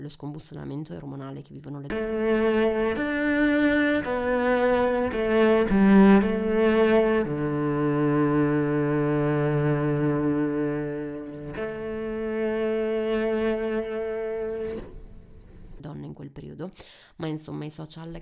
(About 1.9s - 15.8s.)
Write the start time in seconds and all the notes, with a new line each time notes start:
1.90 A3
2.96 D4
4.04 B3
5.12 A3
5.70 G3
6.21 A3
7.25 D3
11.56 A3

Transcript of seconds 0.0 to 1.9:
lo scombussolamento ormonale che vivono le